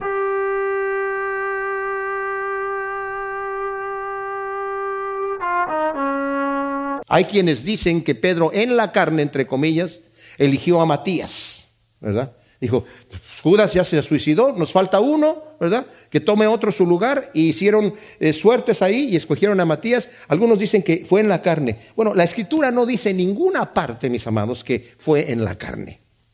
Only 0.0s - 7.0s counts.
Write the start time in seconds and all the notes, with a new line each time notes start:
0.00 G4
5.40 F4
5.69 D#4
5.94 C#4